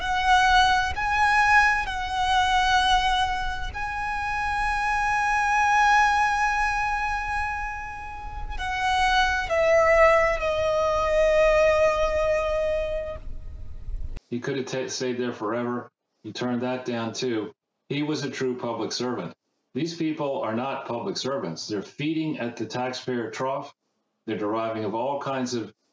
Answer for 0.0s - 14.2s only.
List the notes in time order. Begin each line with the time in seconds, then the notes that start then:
0.00 F#5
0.95 G#5
1.86 F#5
3.73 G#5
8.57 F#5
9.49 E5
10.39 D#5